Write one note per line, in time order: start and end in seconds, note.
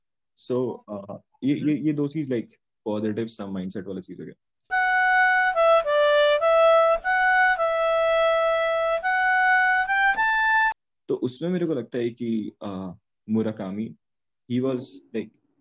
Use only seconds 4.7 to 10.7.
4.70 5.54 F#5
5.54 5.83 E5
5.84 6.40 D5
6.40 6.97 E5
7.03 7.57 F#5
7.57 9.01 E5
9.02 9.86 F#5
9.86 10.15 G5
10.15 10.72 A5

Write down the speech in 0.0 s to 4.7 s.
so uh, ये ये ये दो चीज like positive सम mindset वाला चीज हो गया